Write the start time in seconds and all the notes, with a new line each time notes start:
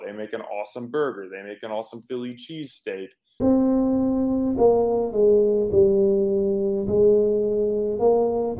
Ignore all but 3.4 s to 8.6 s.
3.40 C4
4.57 A#3
5.12 G#3
5.71 G3
6.87 G#3
7.99 A#3